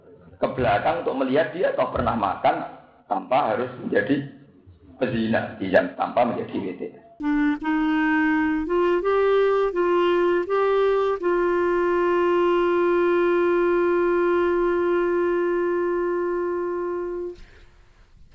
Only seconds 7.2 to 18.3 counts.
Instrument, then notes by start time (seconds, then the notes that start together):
clarinet
7.20 D4
7.61 D#4
8.66 F4
9.01 G4
9.72 F4
10.46 G4
11.20 F4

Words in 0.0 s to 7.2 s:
ke belakang untuk melihat dia atau pernah makan tanpa harus menjadi pezina, tidak tanpa menjadi WT.